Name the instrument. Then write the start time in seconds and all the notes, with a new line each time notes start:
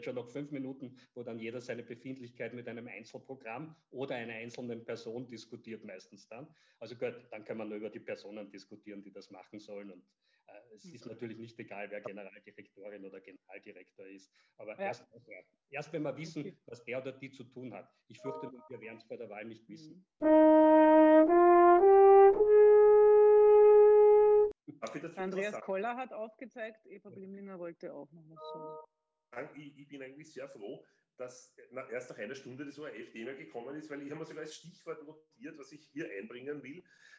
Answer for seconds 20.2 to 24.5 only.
horn
20.21 D#4
21.27 F4
21.79 G4
22.35 G#4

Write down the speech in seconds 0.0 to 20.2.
schon noch fünf Minuten, wo dann jeder seine Befindlichkeit mit einem Einzelprogramm oder einer einzelnen Person diskutiert, meistens dann. Also gut, dann kann man nur über die Personen diskutieren, die das machen sollen. Und es ist mhm. natürlich nicht egal, wer Generaldirektorin oder Generaldirektor ist. Aber ja. erst, erst, wenn wir wissen, was der oder die zu tun hat. Ich fürchte, wir werden es bei der Wahl nicht wissen.